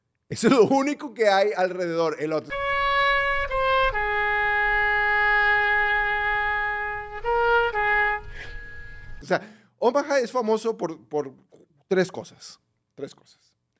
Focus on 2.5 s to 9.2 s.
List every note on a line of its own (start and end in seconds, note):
2.50 3.48 C#5
3.49 3.92 C5
3.92 7.21 G#4
7.23 7.72 A#4
7.73 8.22 G#4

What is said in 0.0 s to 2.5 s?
Eso es lo único que hay alrededor, elotes.